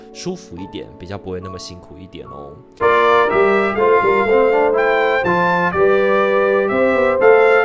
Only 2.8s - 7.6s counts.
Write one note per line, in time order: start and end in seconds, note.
2.80 3.29 A#3
2.80 3.28 F4
2.80 3.75 A#4
2.80 3.30 D5
3.29 3.75 G3
3.29 3.78 G4
3.29 3.75 E5
3.75 3.99 A3
3.75 4.27 F4
3.75 4.03 C5
3.75 4.72 F5
4.02 4.24 G3
4.02 4.28 A#4
4.24 5.21 A3
4.24 5.74 C5
4.30 4.51 C4
4.51 4.72 D4
4.72 5.21 E4
4.72 5.24 G5
5.24 5.72 F3
5.24 5.74 F4
5.24 5.71 A5
5.71 6.70 G3
5.71 7.20 G4
5.71 6.70 B4
5.71 6.68 D5
6.68 6.94 C4
6.68 7.65 C5
6.68 7.17 E5
6.94 7.18 B3
7.20 7.65 A3
7.20 7.65 A4
7.20 7.65 F5